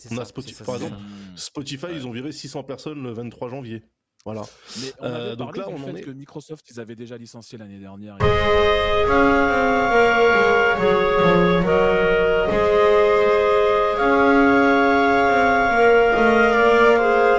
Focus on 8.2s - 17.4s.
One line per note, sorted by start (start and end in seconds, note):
8.20 9.06 G#3
8.20 9.90 G#4
8.20 9.06 C5
8.20 9.07 D#5
9.07 9.48 C#4
9.07 12.49 C#5
9.07 10.77 F5
9.48 9.90 C4
9.90 10.33 A#3
9.90 10.76 A#4
10.34 10.77 G#3
10.77 11.20 F#3
10.77 11.63 G#4
10.77 11.63 C#5
11.22 11.62 F3
11.62 12.48 F#3
11.62 12.48 A#4
11.62 13.97 D#5
12.48 13.99 G#3
12.48 15.69 G#4
12.48 13.97 C5
13.97 15.28 C#4
13.97 16.11 C#5
13.97 17.39 F5
15.28 15.69 C4
15.69 16.12 A#3
15.69 17.00 A#4
16.12 16.57 A3
16.12 16.53 D#5
16.53 17.39 A#3
16.53 16.96 D5
16.97 17.39 G#4
16.97 17.39 C5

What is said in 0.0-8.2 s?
On a Spotify, par exemple. Spotify, ils ont viré 600 personnes le 23 janvier. Voilà. Mais on Euh, avait donc parlé là, on en fait est- que Microsoft, ils avaient déjà licencié l'année dernière.